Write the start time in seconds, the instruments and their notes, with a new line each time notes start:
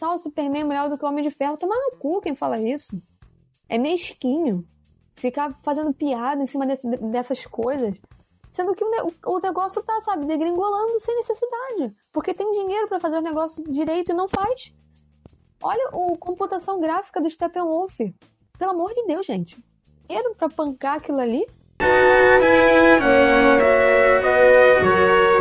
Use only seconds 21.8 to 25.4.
21.80 double bass D#4, cello F#4, horn B4, trumpet A5
22.40 cello E4, double bass E4, trumpet G#5
22.99 double bass A#3, cello C#4, horn C#5, trumpet F#5
23.60 cello F#4, trumpet E5
24.19 double bass B3, horn B4, trumpet D#5
24.82 double bass F#3, horn A#4, trumpet C#5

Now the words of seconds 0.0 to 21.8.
Ah, o Superman é melhor do que o Homem de Ferro. Tomar no cu quem fala isso. É mesquinho. Ficar fazendo piada em cima desse, dessas coisas. Sendo que o, o negócio tá, sabe, degringolando sem necessidade. Porque tem dinheiro para fazer o negócio direito e não faz. Olha o computação gráfica do Steppenwolf. Pelo amor de Deus, gente. Dinheiro pra pancar aquilo ali?